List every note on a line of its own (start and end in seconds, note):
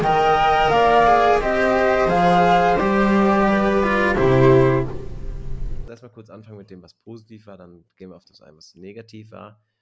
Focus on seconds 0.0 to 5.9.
0.00 0.69 D#3
0.00 1.07 A#4
0.00 0.72 D#5
0.00 0.69 G5
0.69 1.39 A#3
0.69 1.40 D5
0.69 1.38 F5
1.07 1.41 G#4
1.39 2.06 C4
1.39 2.08 G4
1.39 3.46 C5
1.39 2.09 D#5
2.06 2.75 F3
2.06 2.77 G#4
2.06 2.77 F5
2.77 4.15 G3
2.77 3.83 G4
2.77 4.15 D5
3.46 4.15 B4
3.83 4.15 F4
4.15 4.88 C3
4.15 4.84 E4
4.15 4.84 G4
4.15 4.85 C5